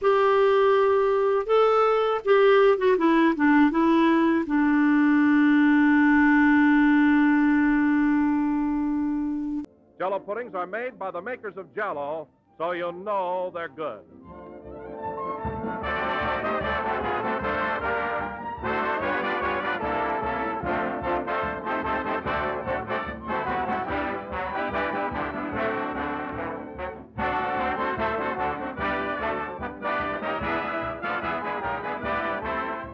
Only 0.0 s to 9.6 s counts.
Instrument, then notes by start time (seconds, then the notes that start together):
clarinet
0.01 G4
1.46 A4
2.25 G4
2.77 F#4
2.97 E4
3.35 D4
3.70 E4
4.46 D4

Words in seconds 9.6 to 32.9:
Jello puddings are made by the makers of Jello so you know they're good.